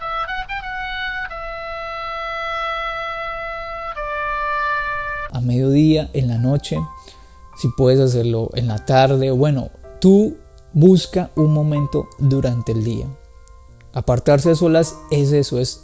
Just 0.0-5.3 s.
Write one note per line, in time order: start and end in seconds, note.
0.00 0.27 E5
0.27 0.43 F#5
0.48 0.62 G5
0.62 1.28 F#5
1.29 3.95 E5
3.95 5.28 D5